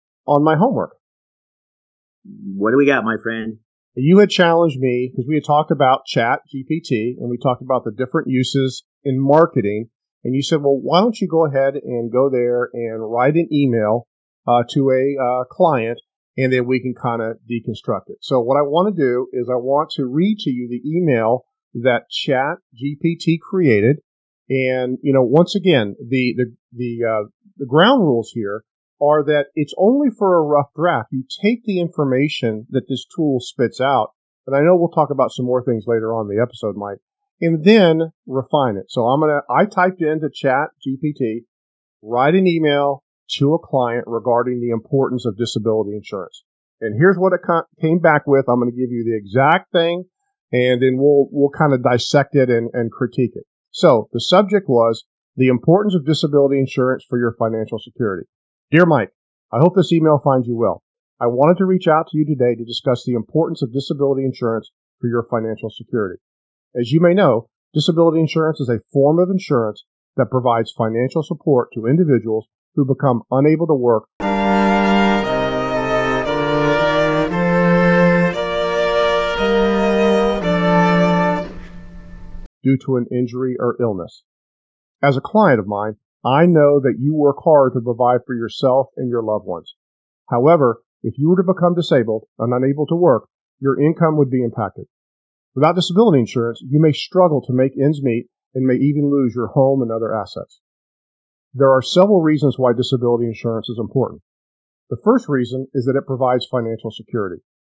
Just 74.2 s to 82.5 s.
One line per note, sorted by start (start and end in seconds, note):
74.20 75.22 G3
74.20 75.23 D4
74.20 75.74 A#4
74.20 75.23 F5
75.22 76.25 C3
75.22 76.26 D#4
75.22 76.25 D#5
75.74 76.25 A4
76.25 76.77 D3
76.25 79.36 F4
76.25 77.29 A#4
76.25 77.28 D5
76.79 77.29 D#3
77.29 78.32 F3
77.29 78.33 A4
77.29 78.33 C5
78.32 79.35 A#3
78.32 80.41 A#4
78.32 79.36 D5
79.36 80.40 G3
79.36 80.40 A#3
79.36 80.40 D#5
80.40 81.43 F3
80.40 81.44 D4
80.40 81.45 A4
80.40 81.46 D5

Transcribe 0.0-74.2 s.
on my homework. What do we got, my friend? You had challenged me because we had talked about Chat GPT and we talked about the different uses in marketing. And you said, well, why don't you go ahead and go there and write an email uh, to a uh, client and then we can kind of deconstruct it. So what I want to do is I want to read to you the email that Chat GPT created. And, you know, once again, the, the, the, uh, the ground rules here are that it's only for a rough draft. You take the information that this tool spits out, and I know we'll talk about some more things later on in the episode, Mike, and then refine it. So I'm gonna, I typed into chat GPT, write an email to a client regarding the importance of disability insurance. And here's what it came back with. I'm to give you the exact thing, and then we'll, we'll kind of dissect it and, and critique it. So the subject was the importance of disability insurance for your financial security. Dear Mike, I hope this email finds you well. I wanted to reach out to you today to discuss the importance of disability insurance for your financial security. As you may know, disability insurance is a form of insurance that provides financial support to individuals who become unable to work